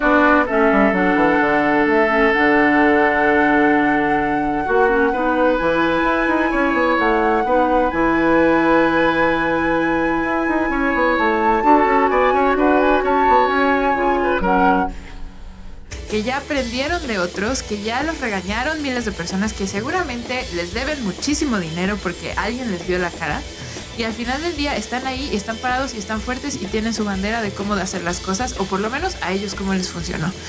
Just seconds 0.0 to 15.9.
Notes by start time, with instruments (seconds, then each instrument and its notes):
0.00 bassoon B3, clarinet D4, oboe F#4, flute D5
0.45 bassoon A3, clarinet C#4, oboe A4, flute E5
0.71 bassoon G3
0.92 bassoon F#3, clarinet D4, flute F#5
1.15 bassoon E3
1.39 bassoon D3
1.85 bassoon A3, flute E5
2.08 clarinet C#4
2.32 bassoon D3, clarinet D4, flute F#5
4.65 bassoon A#3, oboe F#4, clarinet F#4
4.88 clarinet C#4
5.12 bassoon B3, clarinet D#4, oboe B4
5.56 bassoon E3, clarinet E4, flute G#5
6.03 bassoon E4
6.27 bassoon D#4
6.50 bassoon C#4, oboe C#5
6.73 bassoon B3
6.98 bassoon A3, flute F#5
7.44 bassoon B3, clarinet D#4, oboe B4
7.90 bassoon E3, clarinet E4, flute G#5
10.23 bassoon E4
10.48 bassoon D#4
10.69 bassoon C#4, oboe C#5
10.94 bassoon B3
11.17 bassoon A3, flute A5
11.62 bassoon D4, clarinet F#4, oboe A4
11.84 bassoon C#4
12.07 bassoon B3, oboe D5, flute G#5
12.32 bassoon C#4, oboe C#5
12.54 bassoon D4, oboe B4, flute F#5
12.80 flute G#5
13.03 bassoon C#4, oboe C#5, flute A5
13.28 bassoon B3
13.47 bassoon C#4, flute G#5
13.94 bassoon C#3, clarinet F4
14.23 oboe B4
14.40 bassoon F#3, clarinet C#4, oboe A#4, flute F#5